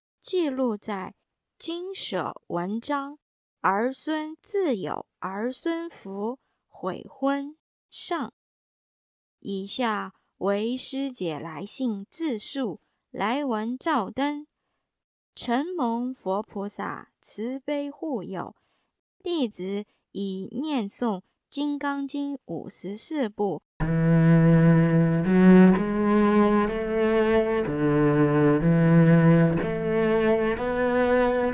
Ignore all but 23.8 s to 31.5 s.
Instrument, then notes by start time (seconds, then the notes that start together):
cello
23.80 E3
25.25 F#3
25.77 G#3
26.68 A3
27.67 D3
28.60 E3
29.62 A3
30.57 B3